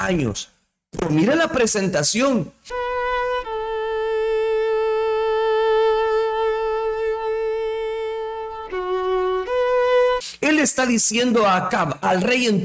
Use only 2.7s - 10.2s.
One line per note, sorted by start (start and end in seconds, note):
2.70 3.44 B4
3.44 8.69 A4
8.71 9.46 F#4
9.46 10.20 B4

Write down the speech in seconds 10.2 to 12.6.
Él está diciendo a Acab, al rey en